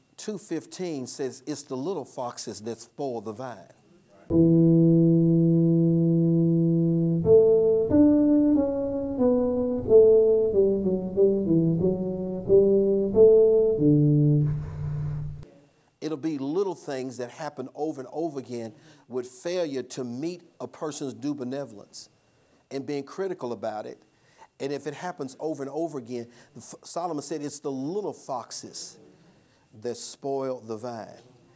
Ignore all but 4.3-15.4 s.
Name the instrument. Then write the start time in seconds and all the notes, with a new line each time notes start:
tuba
4.30 E3
7.24 A3
7.90 D4
8.54 C#4
9.18 B3
9.88 A3
10.53 G3
10.84 F#3
11.15 G3
11.46 E3
11.80 F#3
12.47 G3
13.14 A3
13.78 D3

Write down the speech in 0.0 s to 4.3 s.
2:15 says, "It's the little foxes that spoil the vine."